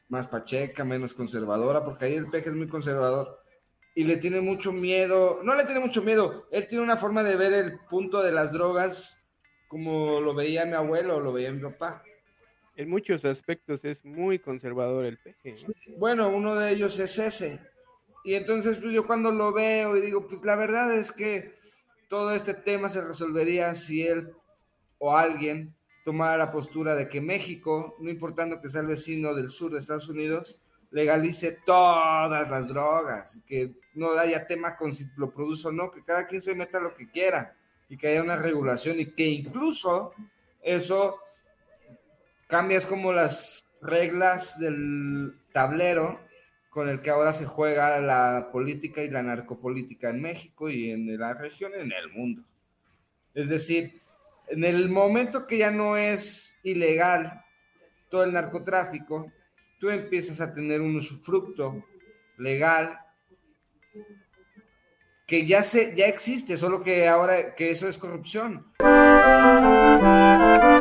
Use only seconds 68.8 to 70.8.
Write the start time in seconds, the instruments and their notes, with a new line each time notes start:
68.80 bassoon B3, clarinet D4, oboe G4, flute D5
69.22 bassoon C4, clarinet C4, flute E5
69.40 bassoon B3
69.61 bassoon A3, oboe C5, flute F#5
69.80 clarinet D4
69.98 bassoon G3, clarinet E4, oboe B4, flute G5
70.38 bassoon A3, oboe C5, flute F5
70.59 bassoon B3, clarinet D4, oboe D5